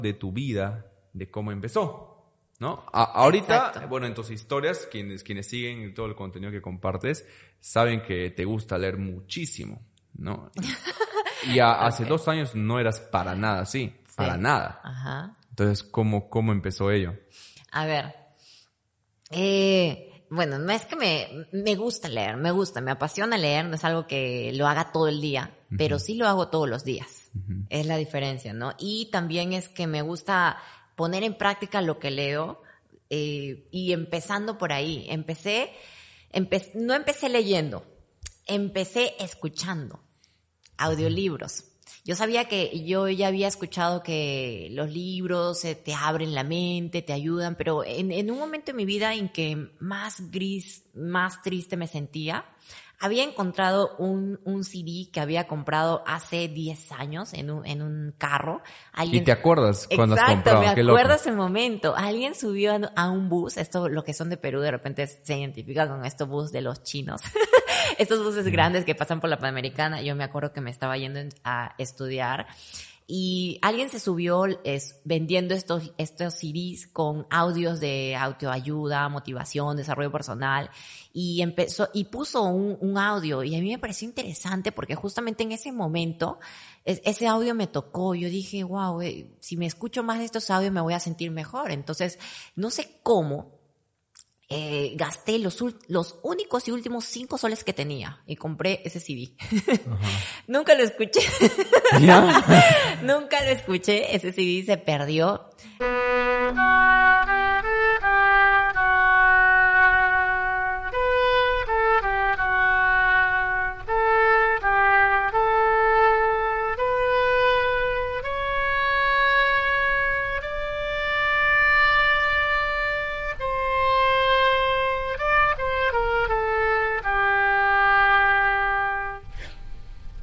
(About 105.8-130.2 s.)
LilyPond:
\new Staff \with { instrumentName = "oboe" } { \time 4/4 \tempo 4 = 82 b4 fis'4 g'8 a'8 g'4 | fis'2. b'4 | a'8 g'8 fis'2 a'4 | g'4 a'2 b'4~ |
b'4 cis''2. | d''1 | c''2~ c''8 d''8 c''8 ais'8 | a'4 g'2. | }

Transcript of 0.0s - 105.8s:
de tu vida, de cómo empezó. ¿No? ahorita, bueno, en tus historias, quienes, quienes siguen todo el contenido que compartes, saben que te gusta leer muchísimo, ¿no? Y hace dos años no eras para nada así para nada. Ajá. Entonces, ¿cómo, cómo empezó ello? A ver, eh, bueno, no es que me, me gusta leer, me gusta, me apasiona leer, no es algo que lo haga todo el día, pero sí lo hago todos los días. Es la diferencia, ¿no? Y también es que me gusta poner en práctica lo que leo eh, y empezando por ahí. Empecé, no empecé leyendo, empecé escuchando audiolibros. Yo sabía que yo ya había escuchado que los libros te abren la mente, te ayudan, pero en, en un momento en mi vida en que más gris, más triste me sentía, había encontrado un, un CD que había comprado hace 10 años en un, en un carro. ¿Y te acuerdas cuando has comprado? me acuerdo ese momento. Alguien subió a un bus, esto, lo que son de Perú, de repente se identifica con estos bus de los chinos. estos buses grandes que pasan por la Panamericana. Yo me acuerdo que me estaba yendo a estudiar y alguien se subió es, vendiendo estos, estos CDs con audios de autoayuda, motivación, desarrollo personal y empezó y puso un, un, audio y a mí me pareció interesante porque justamente en ese momento ese audio me tocó. Yo dije, wow, eh, si me escucho más de estos audios me voy a sentir mejor. Entonces, no sé cómo, eh, gasté los, los únicos y últimos cinco soles que tenía y compré ese CD. Nunca lo escuché. Nunca lo escuché. Ese CD se perdió.